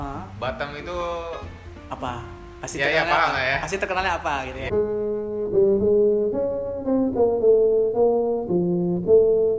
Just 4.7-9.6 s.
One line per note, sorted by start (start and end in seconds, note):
4.70 5.51 G#3
5.52 5.79 G3
5.79 6.32 G#3
6.32 6.85 C#4
6.85 7.12 C4
7.15 7.40 A#3
7.40 7.93 A3
7.93 8.47 A#3
8.48 9.02 F3
9.06 9.58 A3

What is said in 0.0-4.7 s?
Batam itu apa? Pasti Ya, ya, paham apa? ya. Pasti terkenalnya apa gitu ya?